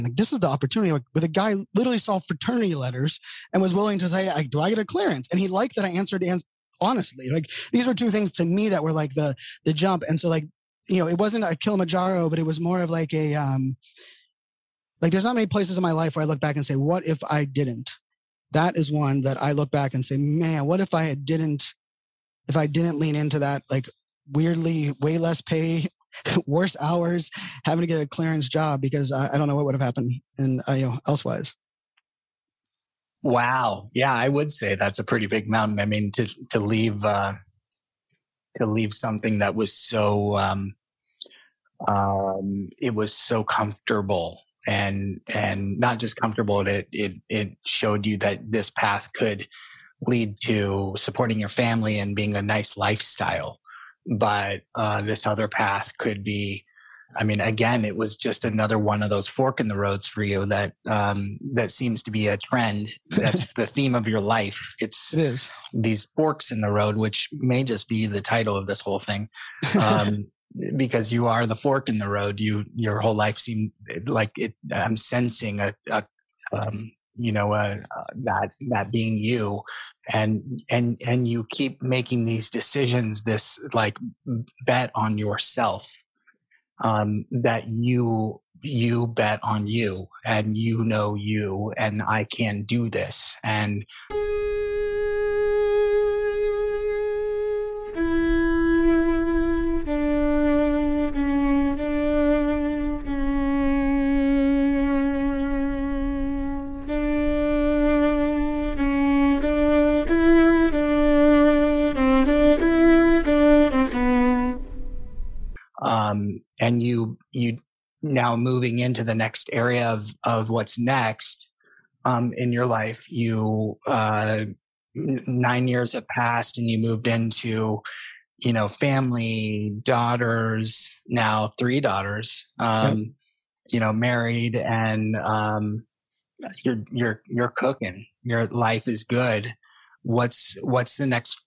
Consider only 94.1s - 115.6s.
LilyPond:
\new Staff \with { instrumentName = "viola" } { \time 4/4 \tempo 4 = 94 gis'1~ | gis'2 e'2~ | e'4 d'2 cis'4 | d'2 cis'2~ |
cis'1 | d'2. cis'4 | d'4 e'4 d'2 | c'8 d'8 e'4 d'8. c'16 b4 | }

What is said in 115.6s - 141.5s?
um and you you now moving into the next area of of what's next um, in your life. You uh, nine years have passed, and you moved into you know family, daughters, now three daughters. Um, yep. You know, married, and um, you're you're you're cooking. Your life is good. What's what's the next?